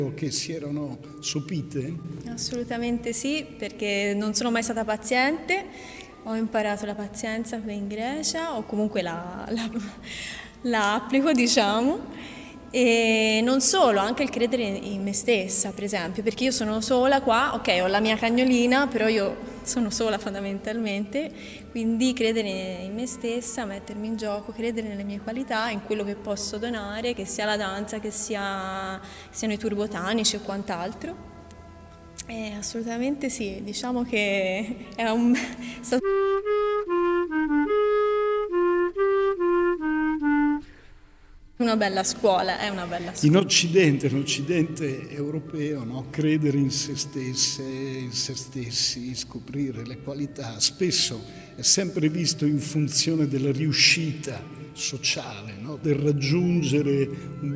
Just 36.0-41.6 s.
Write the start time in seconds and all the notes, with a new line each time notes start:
36.00 G4
36.42 G#4
36.86 F4
37.27 D#4
37.47 D4
37.65 G#4
38.48 F4
38.95 G4
39.36 F4
39.77 D#4
40.17 D4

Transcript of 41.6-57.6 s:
una bella scuola, è una bella scuola. In Occidente, in Occidente europeo, no? credere in se stesse, in se stessi, scoprire le qualità, spesso è sempre visto in funzione della riuscita sociale, no? del raggiungere un